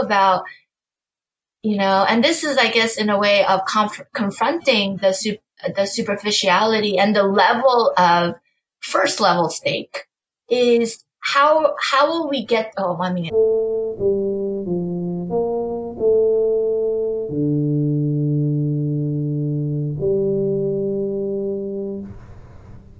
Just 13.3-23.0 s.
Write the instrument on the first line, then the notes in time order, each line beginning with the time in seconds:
tuba
13.30 A3
13.98 G3
14.65 F3
15.29 A#3
15.98 A3
17.29 D3
20.00 G3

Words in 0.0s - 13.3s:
about, you know, and this is, I guess, in a way of conf- confronting the, su- the superficiality and the level of first level stake is how how will we get oh i mean